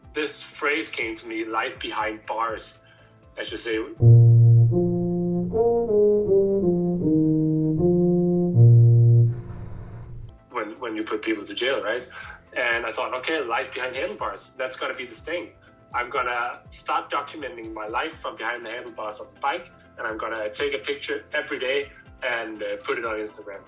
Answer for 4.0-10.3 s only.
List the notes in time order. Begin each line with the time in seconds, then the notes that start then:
4.00 A#2
4.71 F3
5.53 A#3
5.86 G#3
6.26 G3
6.61 F3
7.01 D#3
7.78 F3
8.53 A#2